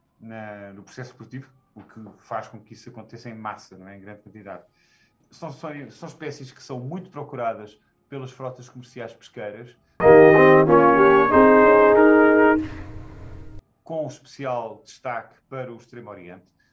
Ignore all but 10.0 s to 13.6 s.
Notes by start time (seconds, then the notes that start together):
10.00 D#3 A#3 G4 D#5
10.35 C4
10.66 A#3 C#4 F4 C#5
10.96 G4
11.30 C4 D#4 G#4 C5
11.62 C#4
11.93 D#4 A#4